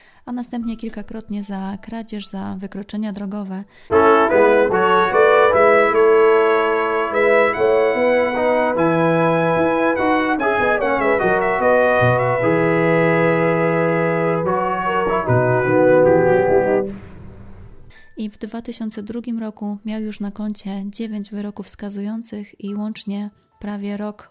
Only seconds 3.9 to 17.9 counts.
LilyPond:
<<
  \new Staff \with { instrumentName = "trumpet" } { \time 4/4 \tempo 4 = 148 a'4 b'4 cis''4 d''4 | e''4 cis''2. | e''4 fis''2. | gis''2. fis''4 |
gis''4 fis''8 e''8 dis''8 e''8 dis''4~ | dis''8 e''2.~ e''8~ | e''2 cis''2 | b'2 g'2 | }
  \new Staff \with { instrumentName = "horn" } { \time 4/4 e'2 a'4 b'4~ | b'4 a'2. | b'4 cis''4 b'2~ | b'1 |
e''8 dis''8 cis''8 b'8 ais'4 b'4~ | b'1~ | b'2. ais'4 | fis'2. e'8 dis'8 | }
  \new Staff \with { instrumentName = "trombone" } { \time 4/4 cis'4 b4 fis'2 | e'1~ | e'2. dis'4 | e'2. fis'4 |
gis'4 cis'4 fis'2~ | fis'4 gis'2.~ | gis'2 fis'4. e'8 | dis'4 b2. | }
  \new Staff \with { instrumentName = "tuba" } { \time 4/4 a4 gis4 fis4 a4 | gis4 a2. | gis4 a4 b2 | e2 e'4 dis'4 |
cis'8 b8 ais8 gis8 fis4 b4 | b,4 e2.~ | e2 fis2 | b,4 dis4 e8 fis8 g4 | }
>>